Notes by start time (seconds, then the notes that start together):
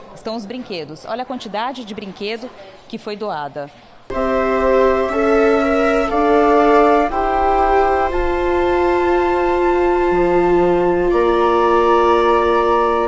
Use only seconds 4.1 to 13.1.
4.10 C4 G4 C5 E5
5.08 C#4 A4 E5
5.62 A#4
6.07 D4 A4 D5 F5
7.10 E4 G4 C5 G5
8.10 F4 A5
10.11 F3
11.10 A#3 D5 A#5